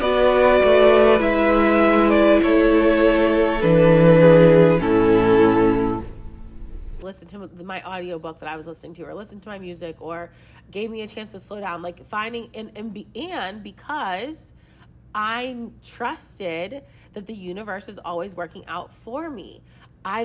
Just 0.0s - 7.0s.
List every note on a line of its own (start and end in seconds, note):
0.00 0.60 B3
0.00 1.19 F#4
0.00 2.41 B4
0.00 1.20 D5
0.63 1.20 A3
1.19 2.40 G#3
1.19 3.58 E4
1.19 2.10 E5
2.10 2.40 D5
2.42 3.62 A3
2.42 4.20 A4
2.42 3.61 C#5
3.61 4.79 E3
3.61 4.78 D4
3.61 4.80 B4
4.20 4.79 G#4
4.78 5.99 A2
4.78 5.98 C#4
4.78 6.02 E4
4.78 6.00 A4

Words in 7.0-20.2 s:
listen to my audiobook that I was listening to or listen to my music or gave me a chance to slow down like finding and and, be, and because I trusted that the universe is always working out for me. I